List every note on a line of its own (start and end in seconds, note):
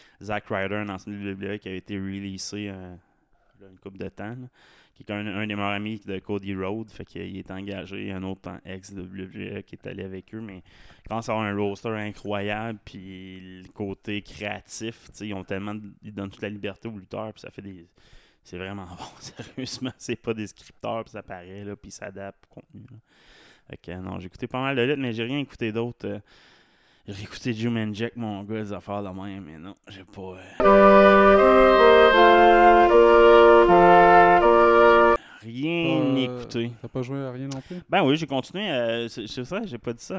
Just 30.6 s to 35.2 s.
30.60 31.39 G3
30.60 32.12 G4
30.60 31.37 B4
30.60 31.36 D5
31.36 31.77 C4
31.36 32.89 C5
31.36 32.12 D#5
31.77 32.11 A#3
32.11 32.87 A3
32.11 35.16 F4
32.11 32.89 F5
32.89 33.67 A#3
32.89 33.65 A#4
32.89 33.65 D5
33.66 34.42 F3
33.66 34.41 A4
33.66 34.40 F5
34.40 35.16 A#3
34.40 35.16 A#4
34.40 35.16 D5